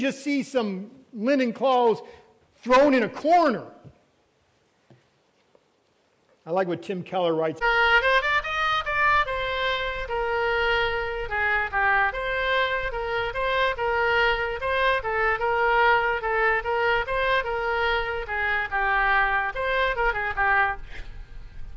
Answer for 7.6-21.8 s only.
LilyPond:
\new Staff \with { instrumentName = "oboe" } { \time 4/4 \tempo 4 = 146 ais'4 c''8 d''8 dis''4 d''4 | c''2 ais'2~ | ais'4 gis'4 g'4 c''4~ | c''4 ais'4 c''4 ais'4~ |
ais'4 c''4 a'4 ais'4~ | ais'4 a'4 ais'4 c''4 | ais'2 gis'4 g'4~ | g'4 c''4 ais'8 gis'8 g'4 | }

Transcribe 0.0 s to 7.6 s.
just see some linen clothes thrown in a corner. I like what Tim Keller writes